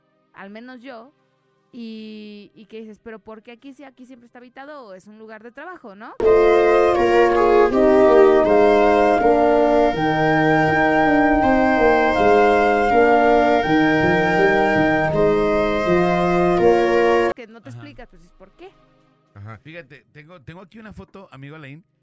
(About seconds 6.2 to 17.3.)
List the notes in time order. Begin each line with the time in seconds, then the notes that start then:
6.20 A3 F4 C5 D#5
6.94 A#3 A#4 C#5
7.35 G#4
7.70 C4 D#4 G4 D#5
8.06 A#3
8.44 G#3 C5 F5
9.19 A#3 D4 A#4
9.93 D#3 D#4 G5
10.68 D#4
11.05 D4
11.42 C4 C5
11.77 A#3
12.14 G#3 F5
12.89 A#3 D4 A#4
13.62 D#3 D#4 G5
14.02 F3
14.37 G3
14.75 D#3
15.12 G#3 C5 D#5
15.85 F3 F4
16.57 A#3 A#4 C#5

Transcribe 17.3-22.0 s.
Que no te Ajá. explicas, pues es por qué. Ajá. Fíjate, tengo, tengo aquí una foto, amigo Alain,